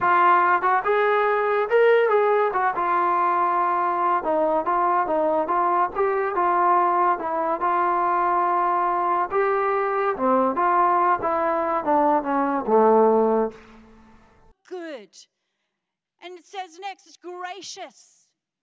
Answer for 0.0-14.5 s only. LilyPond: \new Staff \with { instrumentName = "trombone" } { \time 4/4 \tempo 4 = 142 f'4. fis'8 gis'2 | ais'4 gis'4 fis'8 f'4.~ | f'2 dis'4 f'4 | dis'4 f'4 g'4 f'4~ |
f'4 e'4 f'2~ | f'2 g'2 | c'4 f'4. e'4. | d'4 cis'4 a2 | }